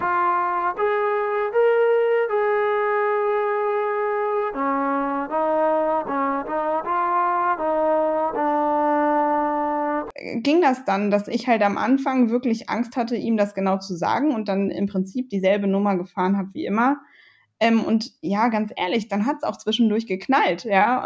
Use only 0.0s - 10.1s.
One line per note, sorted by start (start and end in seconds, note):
0.00 0.75 F4
0.77 1.52 G#4
1.52 2.28 A#4
2.28 4.54 G#4
4.54 5.29 C#4
5.29 6.05 D#4
6.07 6.45 C#4
6.46 6.84 D#4
6.85 7.57 F4
7.57 8.33 D#4
8.35 10.06 D4